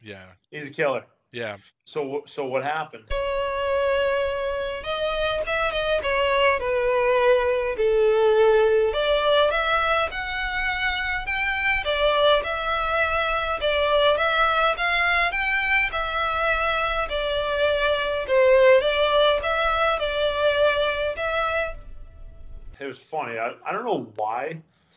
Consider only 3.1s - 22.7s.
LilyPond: \new Staff \with { instrumentName = "violin" } { \time 4/4 \tempo 4 = 103 cis''2. dis''4 | e''8 dis''8 cis''4 b'2 | a'2 d''4 e''4 | fis''2 g''4 d''4 |
e''2 d''4 e''4 | f''4 g''4 e''2 | d''2 c''4 d''4 | e''4 d''2 e''4 | }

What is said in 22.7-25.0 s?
It was funny. I, I don't know why,